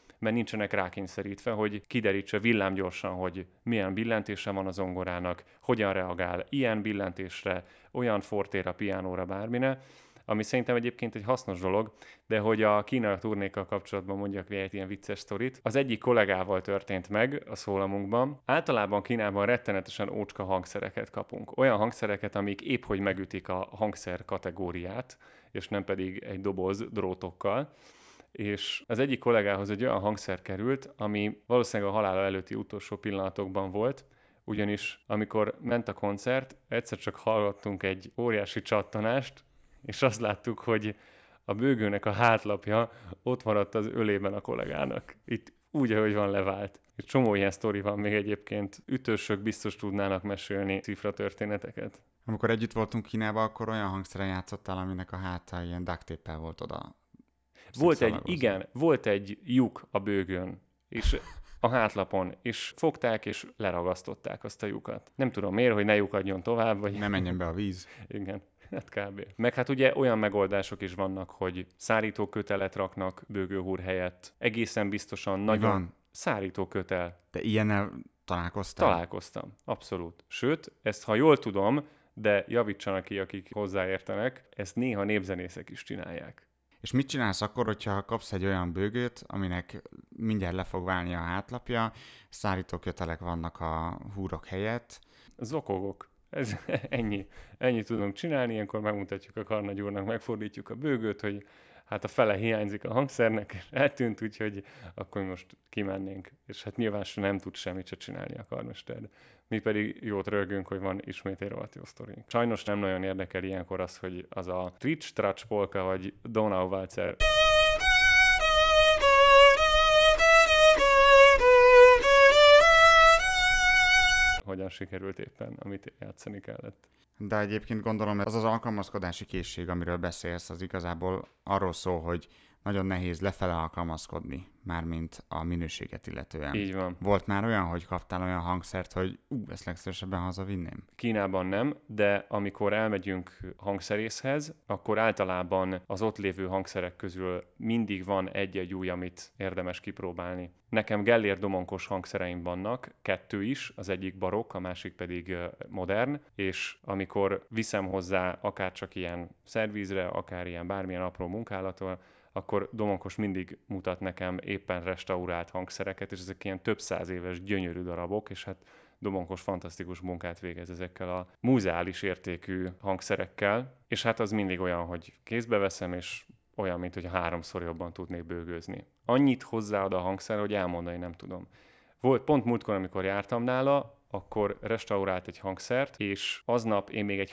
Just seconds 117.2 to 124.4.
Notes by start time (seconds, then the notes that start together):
117.20 D#5
117.79 F#5
118.39 D#5
119.00 C#5
119.56 D#5
120.18 E5
120.46 D#5
120.78 C#5
121.39 B4
122.02 C#5
122.32 D5
122.60 E5
123.19 F#5